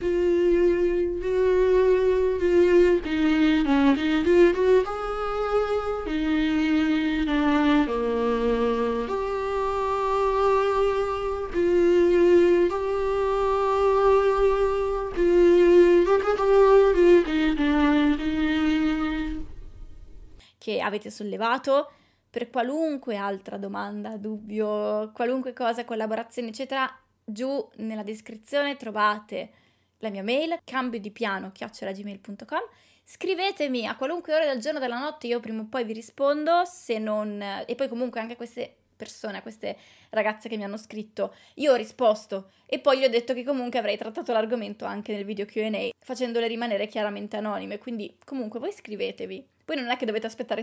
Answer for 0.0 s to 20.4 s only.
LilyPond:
\new Staff \with { instrumentName = "viola" } { \time 4/4 \tempo 4 = 99 f'2 fis'2 | f'4 dis'4 cis'8 dis'8 f'8 fis'8 | gis'2 dis'2 | d'4 ais2 g'4~ |
g'2. f'4~ | f'4 g'2.~ | g'4 f'4. g'16 gis'16 g'4 | f'8 dis'8 d'4 dis'2 | }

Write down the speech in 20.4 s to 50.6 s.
che avete sollevato. Per qualunque altra domanda, dubbio, qualunque cosa, collaborazione, eccetera, giù nella descrizione trovate la mia mail, cambio di piano chiocciolagmail.com. Scrivetemi a qualunque ora del giorno o della notte, io prima o poi vi rispondo, se non... e poi comunque anche queste persone, a queste ragazze che mi hanno scritto, io ho risposto e poi gli ho detto che comunque avrei trattato l'argomento anche nel video QA, facendole rimanere chiaramente anonime, quindi comunque voi scrivetevi. Poi non è che dovete aspettare